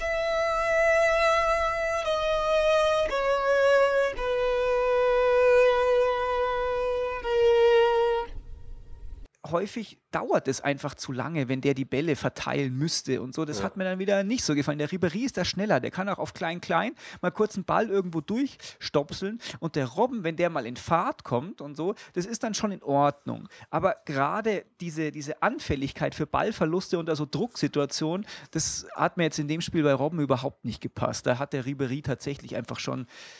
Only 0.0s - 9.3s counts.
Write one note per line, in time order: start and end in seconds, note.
0.00 2.05 E5
2.05 3.08 D#5
3.09 4.13 C#5
4.17 7.22 B4
7.22 8.25 A#4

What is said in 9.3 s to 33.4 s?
häufig dauert es einfach zu lange, wenn der die Bälle verteilen müsste und so. Das ja. hat mir dann wieder nicht so gefallen. Der Ribéry ist da schneller, der kann auch auf klein-klein mal kurz einen Ball irgendwo durchstopseln und der Robben, wenn der mal in Fahrt kommt und so, das ist dann schon in Ordnung. Aber gerade diese, diese Anfälligkeit für Ballverluste und also Drucksituationen, das hat mir jetzt in dem Spiel bei Robben überhaupt nicht gepasst. Da hat der Ribéry tatsächlich einfach schon